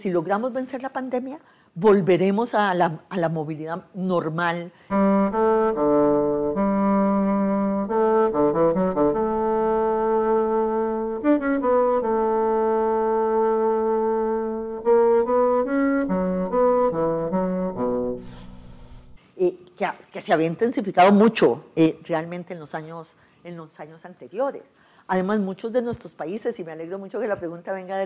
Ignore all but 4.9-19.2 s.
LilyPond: \new Staff \with { instrumentName = "bassoon" } { \time 4/4 \tempo 4 = 145 g4 a4 d2 | g2.~ g16 a8.~ | a16 d8 e8 fis8 d8 a4.~ a16~ | a2.~ a16 d'8 cis'16~ |
cis'16 b4 a2~ a8.~ | a1 | ais4 b4 cis'4 fis4 | b4 e4 fis4 b,4 | }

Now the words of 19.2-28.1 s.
que, que, se había intensificado mucho realmente en los, años, en los años anteriores. Además, muchos de nuestros países, y me alegro mucho que la pregunta venga de